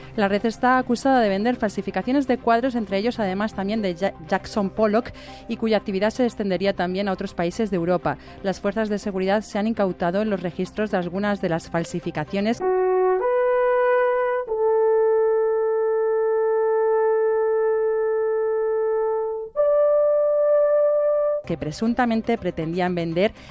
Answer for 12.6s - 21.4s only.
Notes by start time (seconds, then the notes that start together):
12.60 F#4
13.19 B4
14.47 A4
19.55 D5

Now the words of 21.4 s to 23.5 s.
que presuntamente pretendían vender